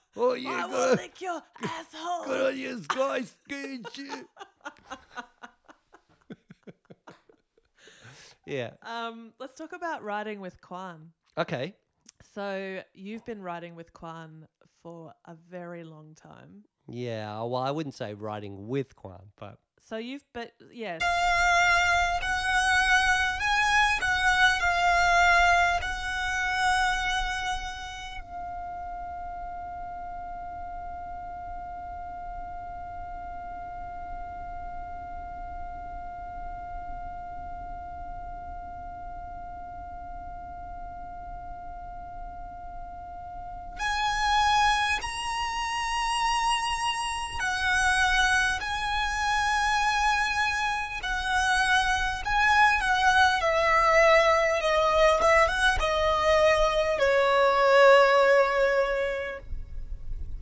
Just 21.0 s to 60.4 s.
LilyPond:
\new Staff \with { instrumentName = "violin" } { \time 4/4 \tempo 4 = 50 f''4 fis''4 gis''8 fis''8 f''4 | fis''2 f''2~ | f''1~ | f''1~ |
f''2. gis''4 | ais''2 fis''4 gis''4~ | gis''4 fis''4 gis''8 fis''8 e''4 | dis''8 e''16 fis''16 dis''4 cis''2 | }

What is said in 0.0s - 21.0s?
oh yeah. I will lick your asshole. good on you. Good yeah. Um, let's talk about writing with Quan. Okay. So you've been writing with Quan for a very long time. Yeah. Well, I wouldn't say writing with Quan, but So you've, but yeah.